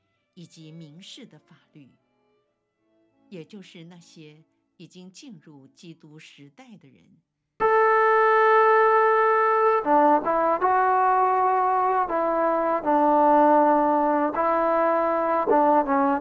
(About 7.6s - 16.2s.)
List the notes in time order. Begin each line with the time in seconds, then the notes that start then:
7.60 A4
9.84 D4
10.24 E4
10.60 F#4
12.08 E4
12.83 D4
14.35 E4
15.49 D4
15.85 C#4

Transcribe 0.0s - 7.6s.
以及民事的法律，也就是那些已经进入基督时代的人。